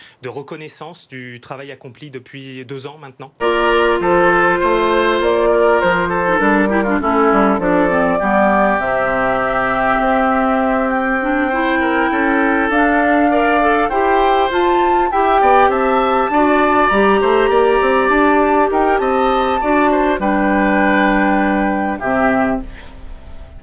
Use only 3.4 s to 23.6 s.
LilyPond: <<
  \new Staff \with { instrumentName = "flute" } { \time 4/4 \tempo 4 = 100 d''4 c''2 d''4 | c''4 ais'4 a'4 d''4~ | d''4 e''2.~ | e''8 g''2. f''8~ |
f''4. g''4 a''4 g''8~ | g''8 a''2 ais''4.~ | ais''8 a''4 g''8 a''2 | g''2. e''4 | }
  \new Staff \with { instrumentName = "oboe" } { \time 4/4 ais'4 a'4 c''4. ais'8~ | ais'8 a'4 g'16 f'16 e'4 a'4 | g'1~ | g'4. c''8 ais'8 a'4.~ |
a'8 d''4 c''2 e''8 | d''8 e''4 d''4. c''8 d''8~ | d''4. ais'8 dis''4 d''8 c''8 | b'2. g'4 | }
  \new Staff \with { instrumentName = "clarinet" } { \time 4/4 f'1~ | f'8. dis'16 d'8 e'16 d'16 cis'4 d'8 c'8 | b4 c'2.~ | c'4 d'8 e'2 d'8~ |
d'8 ais'8 a'8 g'4 f'4 g'8~ | g'4. fis'4 g'4.~ | g'2. fis'4 | d'2. c'4 | }
  \new Staff \with { instrumentName = "bassoon" } { \time 4/4 ais4 f4 a4 ais4 | f4 g4 a8 g8 f4 | g4 c2 c'4~ | c'2~ c'8 cis'4 d'8~ |
d'4. e'4 f'4 e'8 | b8 c'4 d'4 g8 a8 ais8 | c'8 d'4 dis'8 c'4 d'4 | g2. c4 | }
>>